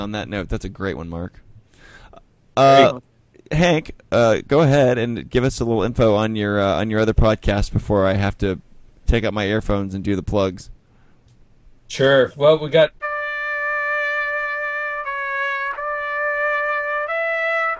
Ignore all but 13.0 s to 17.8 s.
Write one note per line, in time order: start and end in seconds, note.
13.01 15.04 D5
15.04 15.72 C#5
15.76 17.07 D5
17.07 17.75 E5